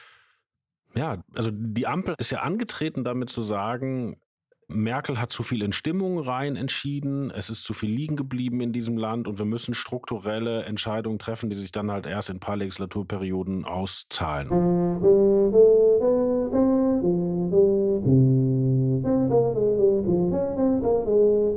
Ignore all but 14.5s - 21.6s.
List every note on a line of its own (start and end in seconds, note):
14.50 15.00 F3
15.02 15.52 G3
15.52 16.00 A3
16.00 16.51 B3
16.52 17.02 C4
17.02 17.51 F3
17.51 18.01 G3
18.05 19.04 C3
19.04 19.29 C4
19.29 19.54 A#3
19.54 19.78 G#3
19.78 20.03 G3
20.06 20.31 F3
20.31 20.56 C#4
20.56 20.81 C4
20.82 21.05 A#3
21.05 21.55 G#3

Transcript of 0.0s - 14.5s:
Ja, also die Ampel ist ja angetreten, damit zu sagen, Merkel hat zu viel in Stimmung rein entschieden, es ist zu viel liegen geblieben in diesem Land und wir müssen strukturelle Entscheidungen treffen, die sich dann halt erst in ein paar Legislaturperioden auszahlen.